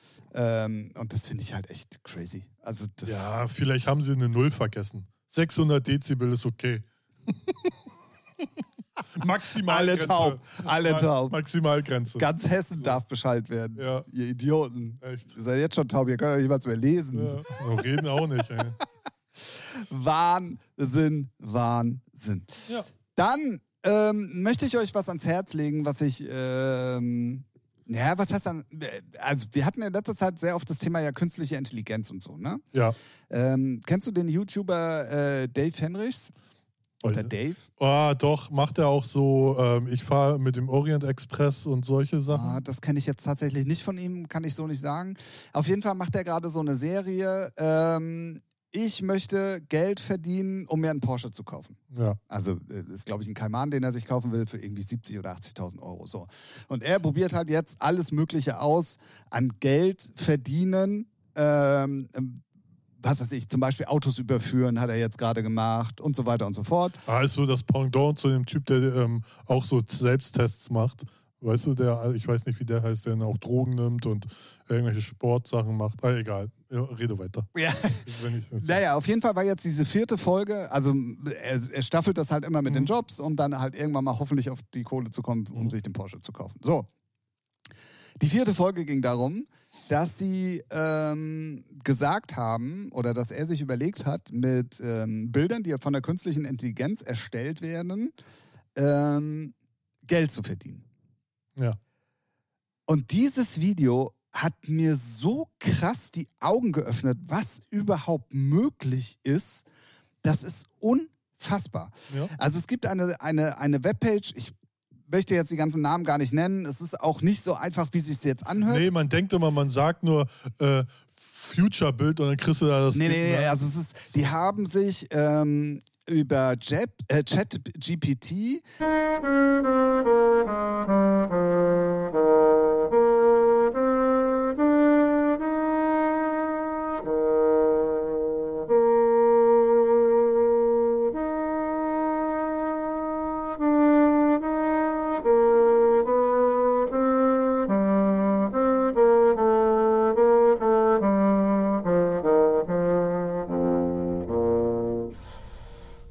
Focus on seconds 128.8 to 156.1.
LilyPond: \new Staff \with { instrumentName = "bassoon" } { \time 4/4 \tempo 4 = 73 dis'8 cis'8 c'8 ais8 gis8 g8 f4 | dis4 ais4 c'4 d'4 | dis'2 dis2 | ais2. dis'4~ |
dis'2 d'4 dis'4 | ais4 b4 c'4 g4 | c'8 ais8 a4 ais8 a8 g4 | f8 dis8 f4 f,4 ais,4 | }